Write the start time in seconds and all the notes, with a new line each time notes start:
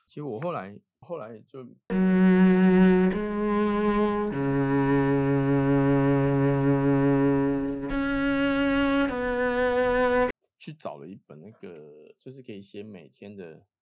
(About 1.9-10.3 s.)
1.90 F#3
3.13 G#3
4.31 C#3
7.89 C#4
9.08 B3